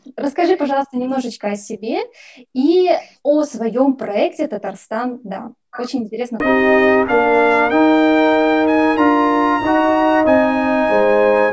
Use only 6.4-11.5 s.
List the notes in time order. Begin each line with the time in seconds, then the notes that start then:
6.40 C4 D#4 G4 D#5
7.07 A#3 D4 A#4 F5
7.69 D#4 G5
8.66 G#5
8.96 D4 F4 A#5
9.61 D#4 F#4 D#5
10.25 C4 D#4 G#5
10.89 G#3 C5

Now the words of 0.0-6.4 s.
Расскажи, пожалуйста, немножечко о себе и о своем проекте «Татарстан, да». Очень интересно